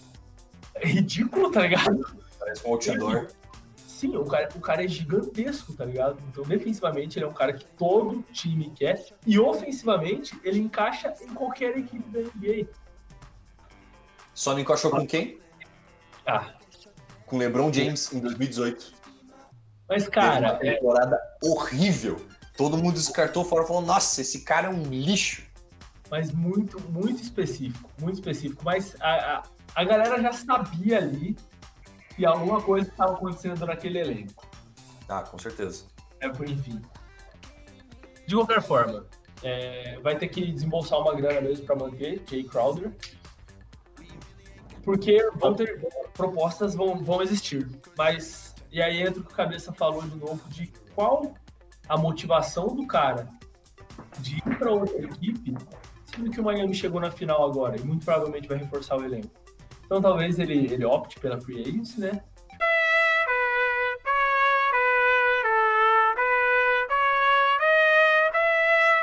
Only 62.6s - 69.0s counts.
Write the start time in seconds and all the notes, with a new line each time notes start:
62.60 E5
63.27 B4
64.04 C#5
64.72 B4
65.43 A4
66.16 B4
66.89 C#5
67.59 D#5
68.33 E5